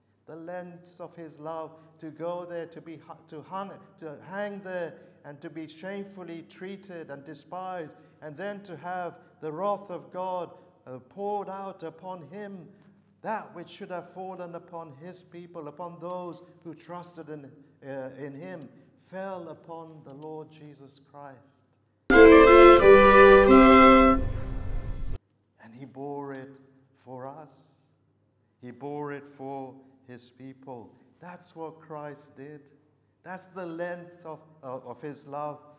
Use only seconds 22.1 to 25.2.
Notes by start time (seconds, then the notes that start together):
22.10 A3 E4 C5 F5
22.31 D5
22.46 F4 E5
22.79 G3 G4 B4 D5
23.46 C4 C5 E5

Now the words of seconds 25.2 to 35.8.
And he bore it for us, he bore it for his people. That's what Christ did. That's the length of, of, his love